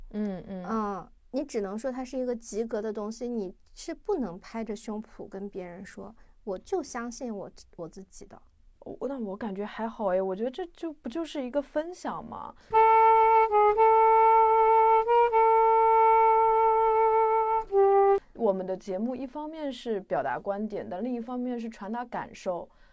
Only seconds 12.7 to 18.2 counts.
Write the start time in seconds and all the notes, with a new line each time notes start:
12.71 A4
13.48 G#4
13.74 A4
15.05 A#4
15.29 A4
17.69 G4